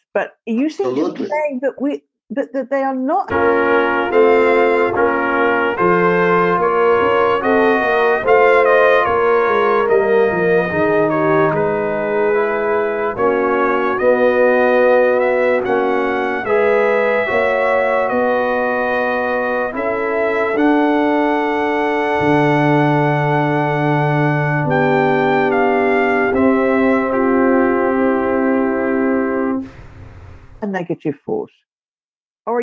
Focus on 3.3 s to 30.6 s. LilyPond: <<
  \new Staff \with { instrumentName = "trumpet" } { \time 4/4 \tempo 4 = 73 ais'4 f''4 ais'4 c''4 | cis''4 dis''4 f''8 dis''8 cis''4 | dis''4. cis''8 b'2 | cis''4 dis''4. e''8 fis''4 |
e''2 dis''2 | e''4 fis''2.~ | fis''2 g''4 f''4 | e''4 g'2. | }
  \new Staff \with { instrumentName = "horn" } { \time 4/4 f'2. a'4 | ais'4 a'8 ais'8 c''4 ais'4~ | ais'4 gis'8 g'8 gis'2 | fis'1 |
b'4 cis''4 b'2 | a'1~ | a'2 g'2~ | g'4 f'4 e'2 | }
  \new Staff \with { instrumentName = "trombone" } { \time 4/4 cis'4 c'4 cis'4 f'4~ | f'4 fis'4 f'2 | ais4 dis'2 e'4 | cis'4 b2 cis'4 |
gis'4 fis'2. | e'4 d'2.~ | d'1 | c'1 | }
  \new Staff \with { instrumentName = "tuba" } { \time 4/4 ais4 a4 ais4 f4 | ais8 cis'8 c'8 ais8 a4 ais8 gis8 | g8 f8 dis4 gis2 | ais4 b2 ais4 |
gis4 ais4 b2 | cis'4 d'2 d4~ | d2 b2 | c'1 | }
>>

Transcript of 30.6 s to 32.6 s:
a negative force? Or are